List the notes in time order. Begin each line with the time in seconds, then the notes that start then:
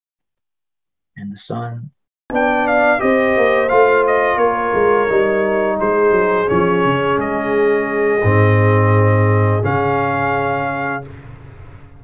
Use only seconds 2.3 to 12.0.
2.30 B3 D4 D5 G5
2.67 F5
2.98 C4 G4 C5 D#5
3.36 A#3
3.69 A3 F4 F5
4.07 D#5
4.36 A#3 A#4 C#5
4.73 G#3
5.08 G3 D#4
5.78 G#3 G#4 C5
6.11 F#3
6.47 F3 C#4 C#5
6.84 C#3
7.17 G#3 D#5
8.23 G#2 C4
9.62 C#3 C#4 F5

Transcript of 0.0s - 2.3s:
And the sun,